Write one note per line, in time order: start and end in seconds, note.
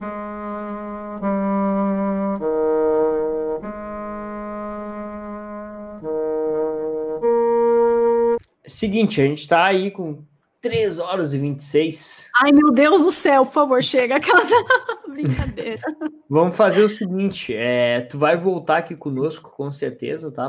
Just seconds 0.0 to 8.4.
0.00 1.20 G#3
1.20 2.39 G3
2.39 3.59 D#3
3.61 6.01 G#3
6.01 7.20 D#3
7.20 8.38 A#3